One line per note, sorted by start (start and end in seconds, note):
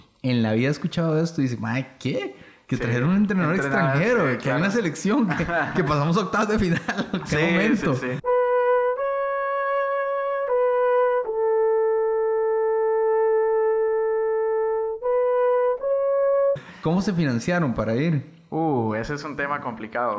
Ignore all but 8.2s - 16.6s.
8.23 8.96 B4
8.96 10.48 C#5
10.48 11.24 B4
11.24 15.01 A4
15.01 15.77 B4
15.79 16.55 C#5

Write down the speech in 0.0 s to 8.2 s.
en la vida ha escuchado esto y dice, madre, ¿qué? Que trajeron un entrenador, extranjero, que hay una selección, que, pasamos octavos de final. ¿Qué momento?